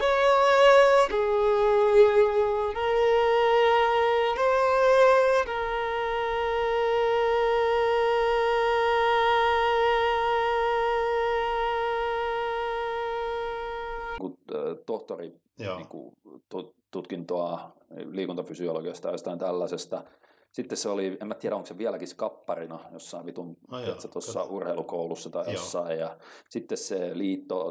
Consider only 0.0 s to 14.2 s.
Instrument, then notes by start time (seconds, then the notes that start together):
violin
0.00 C#5
1.10 G#4
2.74 A#4
4.36 C5
5.45 A#4